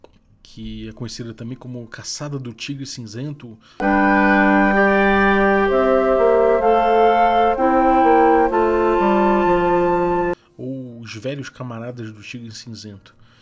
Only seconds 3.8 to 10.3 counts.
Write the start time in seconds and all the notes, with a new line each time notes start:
3.80 G3 D4 B4 G5
4.73 G4 D5
5.68 C4 C5 E5
6.18 A#3
6.59 A3 A4 F5
7.56 C4 E4 G5
8.02 A#3
8.49 A3 F4 A5
8.99 G3
9.45 F3